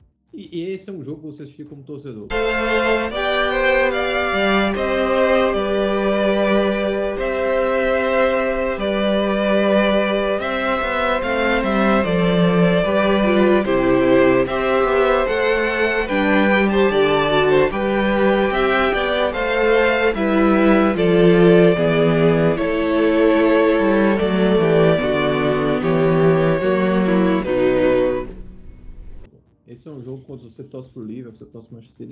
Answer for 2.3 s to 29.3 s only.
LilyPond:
<<
  \new Staff \with { instrumentName = "violin" } { \time 4/4 \tempo 4 = 74 f''4 g''4 f''4 dis''4 | d''2 e''2 | d''2 e''4 f''8 e''8 | d''2 c''4 e''4 |
fis''4 g''8. a''4~ a''16 g''4~ | g''4 f''4 e''4 d''4~ | d''4 cis''2 d''4~ | d''4 cis''2 b'4 | }
  \new Staff \with { instrumentName = "violin" } { \time 4/4 c''4 d''8 c''8 d''4 c''4 | b'2 c''2 | b'2 c''2~ | c''4 b'4 g'4 c''4~ |
c''4 b'8. c''16 d''8. c''16 b'4 | e''8 d''8 c''4 b'4 a'4 | gis'4 a'2~ a'8 g'8 | fis'4 g'4 fis'8 e'8 dis'4 | }
  \new Staff \with { instrumentName = "viola" } { \time 4/4 a'4 g'2.~ | g'1~ | g'2. c'4 | a'4 g'8 f'8 e'4 g'4 |
a'4 d'8 g'4 fis'8 g'4~ | g'4 a'4 e'4 f'4 | b4 e'2 a4 | b2 ais4 fis4 | }
  \new Staff \with { instrumentName = "cello" } { \time 4/4 a4 b4. g8 c'4 | g2 c'2 | g2 c'8 b8 a8 g8 | f4 g4 c4 c'8 b8 |
a4 g4 d4 g4 | c'8 b8 a4 g4 f4 | e4 a4. g8 fis8 e8 | d4 e4 fis4 b,4 | }
>>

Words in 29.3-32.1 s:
Pô. Esse é um jogo quando você torce pro Liverpool, você torce pro Manchester City.